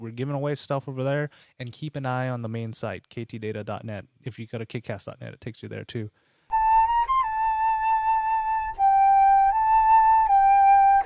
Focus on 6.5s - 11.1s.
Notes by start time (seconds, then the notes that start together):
6.50 A5
6.86 A#5
7.07 C6
7.22 A5
8.77 G5
9.51 A5
10.27 G5